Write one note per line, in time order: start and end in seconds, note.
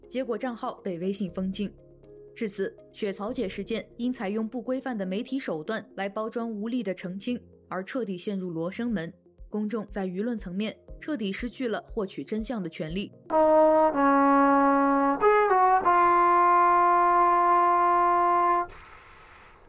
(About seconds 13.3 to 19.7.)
13.30 13.93 D#4
13.93 15.19 C#4
15.21 15.49 G#4
15.49 15.81 F#4
15.84 18.68 F4